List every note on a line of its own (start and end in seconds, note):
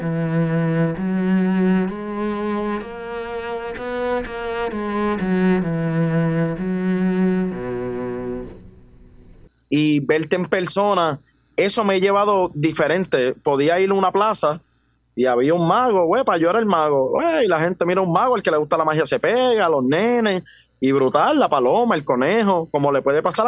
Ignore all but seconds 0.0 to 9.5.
0.00 0.94 E3
0.97 1.88 F#3
1.88 2.81 G#3
2.81 3.75 A#3
3.77 4.24 B3
4.25 4.71 A#3
4.71 5.18 G#3
5.20 5.62 F#3
5.62 6.56 E3
6.58 7.51 F#3
7.51 8.45 B2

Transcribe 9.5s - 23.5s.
y verte en persona, eso me ha llevado diferente. Podía ir a una plaza y había un mago, para yo era el mago, y la gente mira un mago, el que le gusta la magia se pega, los nenes, y brutal, la paloma, el conejo, como le puede pasar